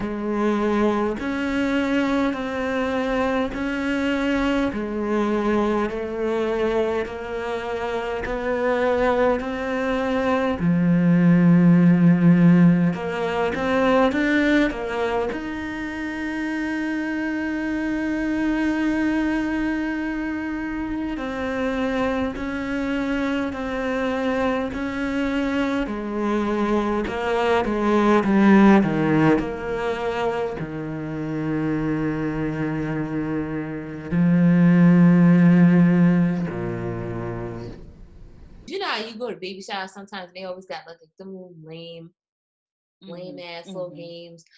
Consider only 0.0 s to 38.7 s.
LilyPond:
\new Staff \with { instrumentName = "cello" } { \time 4/4 \tempo 4 = 51 gis4 cis'4 c'4 cis'4 | gis4 a4 ais4 b4 | c'4 f2 ais8 c'8 | d'8 ais8 dis'2.~ |
dis'2 c'4 cis'4 | c'4 cis'4 gis4 ais8 gis8 | g8 dis8 ais4 dis2~ | dis4 f2 ais,4 | }